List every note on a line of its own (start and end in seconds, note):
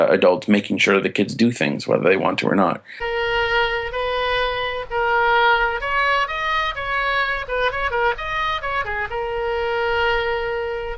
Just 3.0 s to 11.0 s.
3.00 3.92 A#4
3.92 4.85 B4
4.90 5.80 A#4
5.80 6.27 C#5
6.27 6.74 D#5
6.75 7.45 C#5
7.48 7.71 B4
7.71 7.90 C#5
7.90 8.14 A#4
8.17 8.61 D#5
8.61 8.84 C#5
8.84 9.08 G#4
9.10 10.97 A#4